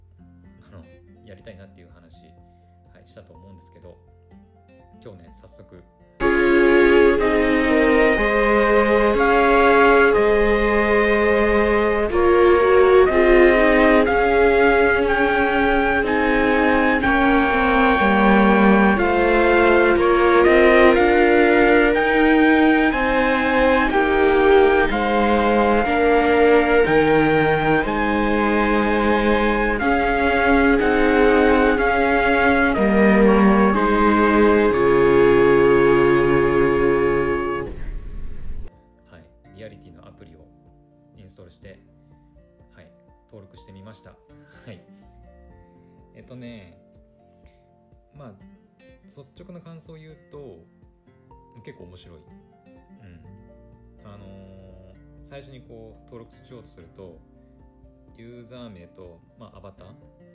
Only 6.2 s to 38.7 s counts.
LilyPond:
<<
  \new Staff \with { instrumentName = "trumpet" } { \time 4/4 \tempo 4 = 61 cis''4 dis''2 f''4 | dis''2 cis''4 dis''4 | f''4 g''4 gis''4 g''4~ | g''4 f''4 cis''8 dis''8 f''4 |
g''4 gis''4 g''4 f''4~ | f''4 g''4 gis''2 | f''4 fis''4 f''4 dis''8 cis''8 | c''4 cis''2. | }
  \new Staff \with { instrumentName = "viola" } { \time 4/4 gis'4. ais'8 c''4 cis''4 | c''2 ais'4 gis'4~ | gis'2. cis''4~ | cis''4 c''4 ais'2~ |
ais'4 c''4 g'4 c''4 | ais'2 c''2 | gis'2. ais'4 | gis'1 | }
  \new Staff \with { instrumentName = "viola" } { \time 4/4 f'4 dis'4 gis'2~ | gis'2 f'8 fis'8 f'8 dis'8 | cis'2 dis'4 cis'8 c'8 | ais4 f'2. |
dis'1 | d'4 dis'2. | cis'4 dis'4 cis'4 ais4 | dis'4 f'2. | }
  \new Staff \with { instrumentName = "cello" } { \time 4/4 cis'4 c'4 gis4 cis'4 | gis2 ais4 c'4 | cis'2 c'4 ais4 | g4 a4 ais8 c'8 d'4 |
dis'4 c'4 ais4 gis4 | ais4 dis4 gis2 | cis'4 c'4 cis'4 g4 | gis4 cis2. | }
>>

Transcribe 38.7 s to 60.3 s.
はい、リアリティのアプリをインストールして、はい、登録してみました。はい。えっとねまあ率直な感想を言うと結構面白い。うん。あのー、最初にこう登録しようとするとユーザー名と、まあ、アバター、